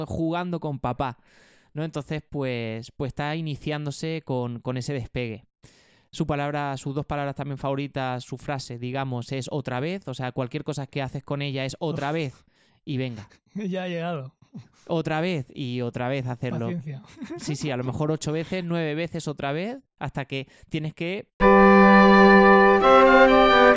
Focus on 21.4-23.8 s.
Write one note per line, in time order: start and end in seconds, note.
21.40 22.80 G3
21.40 23.76 G4
21.40 22.80 B4
21.40 22.80 D5
22.80 23.50 C4
22.80 23.28 C5
22.80 23.04 E5
23.06 23.27 F5
23.27 23.76 D5
23.27 23.74 G5
23.50 23.74 B3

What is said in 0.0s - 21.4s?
jugando con papá. ¿No? Entonces, pues, pues está iniciándose con, con ese despegue su palabra, sus dos palabras también favoritas, su frase, digamos, es otra vez. O sea, cualquier cosa que haces con ella es otra vez. Y venga, ya ha llegado. otra vez y otra vez hacerlo. Paciencia. Sí, sí, a lo mejor ocho veces, nueve veces otra vez, hasta que tienes que